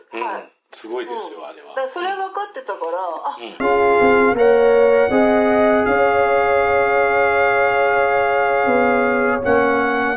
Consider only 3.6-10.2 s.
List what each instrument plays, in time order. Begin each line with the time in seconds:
3.60 tuba C#4, trombone F4, horn G#4, trumpet F5
4.00 tuba C4
4.32 tuba A#3, trombone A#4, horn C#5
4.38 trumpet F#5
5.10 tuba C4, trombone G#4, horn D#5
5.85 tuba C#4, horn C#5, trumpet F5
8.66 tuba B3
9.42 tuba A#3, trombone C#4, trumpet F#5